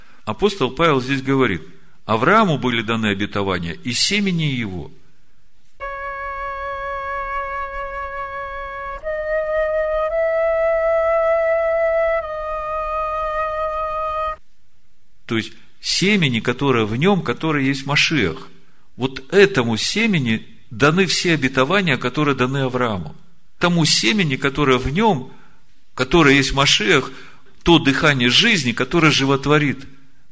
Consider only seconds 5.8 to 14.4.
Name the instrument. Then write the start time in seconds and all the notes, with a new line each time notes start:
flute
5.80 C#5
9.02 D#5
10.09 E5
12.20 D#5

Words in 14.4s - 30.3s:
То есть, семени, которое в нем, которое есть Машиах. Вот этому семени даны все обетования, которые даны Аврааму. Тому семени, которое в нем, которое есть Машиах, то дыхание жизни, которое животворит